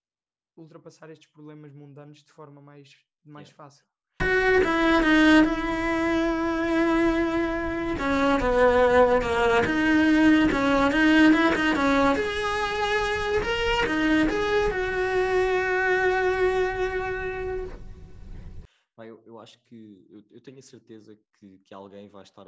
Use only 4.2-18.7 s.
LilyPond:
\new Staff \with { instrumentName = "cello" } { \time 4/4 \tempo 4 = 143 fis'4 e'4 dis'4 e'4~ | e'1~ | e'4 cis'4 b2 | ais4 dis'2 cis'4 |
dis'4 e'8 dis'8 cis'4 gis'4~ | gis'2 ais'4 dis'4 | gis'4 fis'2.~ | fis'1 | }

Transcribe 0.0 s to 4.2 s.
ultrapassar estes problemas mundanos de forma mais, mais yeah. fácil.